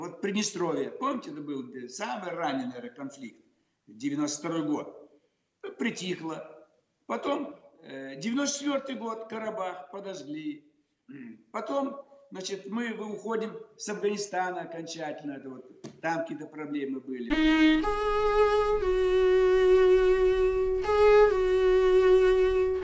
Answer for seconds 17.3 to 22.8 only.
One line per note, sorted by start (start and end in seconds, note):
17.30 17.80 D#4
17.82 18.81 G#4
18.81 20.83 F#4
20.84 21.30 G#4
21.30 22.82 F#4